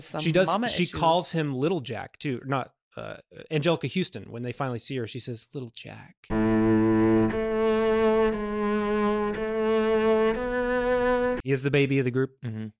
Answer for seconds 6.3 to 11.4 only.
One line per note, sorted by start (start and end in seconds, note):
6.30 7.29 A2
7.32 8.32 A3
8.32 9.34 G#3
9.35 10.34 A3
10.34 11.36 B3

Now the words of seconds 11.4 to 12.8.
He is the baby of the group. Mhm.